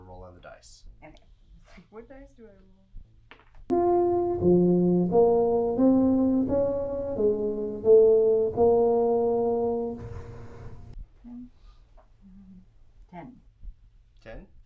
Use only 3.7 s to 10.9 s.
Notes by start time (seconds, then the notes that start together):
3.70 F4
4.41 F3
5.11 A#3
5.77 C4
6.48 C#4
7.16 G#3
7.83 A3
8.56 A#3